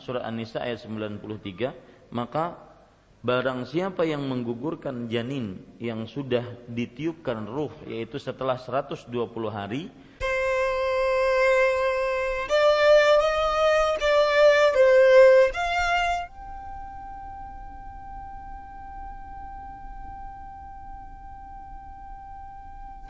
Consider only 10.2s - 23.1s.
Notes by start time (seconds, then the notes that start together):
10.20 C5
12.49 D5
13.20 D#5
14.00 D5
14.74 C5
15.53 F5
16.28 G5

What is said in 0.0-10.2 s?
surah An-Nisa ayat 93 maka barang siapa yang menggugurkan janin yang sudah ditiupkan ruh yaitu setelah 120 hari